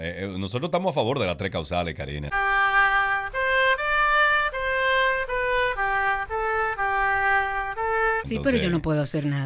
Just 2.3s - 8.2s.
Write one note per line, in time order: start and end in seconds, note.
2.30 3.30 G4
3.33 3.77 C5
3.77 4.51 D5
4.52 5.26 C5
5.28 5.76 B4
5.76 6.25 G4
6.29 6.76 A4
6.76 7.75 G4
7.76 8.24 A4